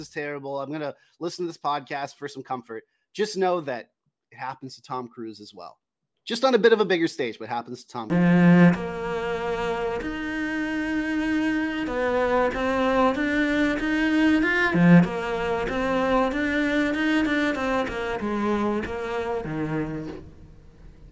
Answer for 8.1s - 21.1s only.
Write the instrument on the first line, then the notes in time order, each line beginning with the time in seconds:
cello
8.10 F3
8.74 A#3
10.01 D#4
11.87 B3
12.54 C4
13.15 D4
13.79 D#4
14.42 F4
14.73 F3
15.04 A#3
15.69 C4
16.32 D4
16.94 D#4
17.25 D4
17.54 C4
17.87 A#3
18.19 G#3
18.85 A#3
19.44 D#3